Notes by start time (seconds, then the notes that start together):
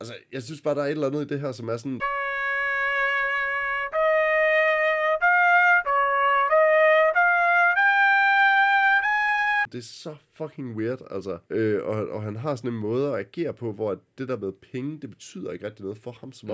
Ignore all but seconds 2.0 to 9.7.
2.00 C#5
3.92 D#5
5.21 F5
5.85 C#5
6.49 D#5
7.14 F5
7.75 G5
9.02 G#5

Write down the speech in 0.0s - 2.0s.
Altså, jeg synes bare, der er et eller andet i det her, som er sådan,